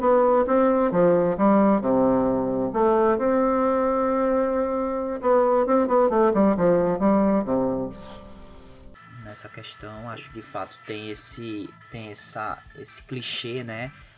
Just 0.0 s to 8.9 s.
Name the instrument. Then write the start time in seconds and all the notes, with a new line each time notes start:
bassoon
0.00 B3
0.47 C4
0.91 F3
1.37 G3
1.81 C3
2.73 A3
3.17 C4
5.21 B3
5.66 C4
5.87 B3
6.09 A3
6.33 G3
6.56 F3
6.99 G3
7.44 C3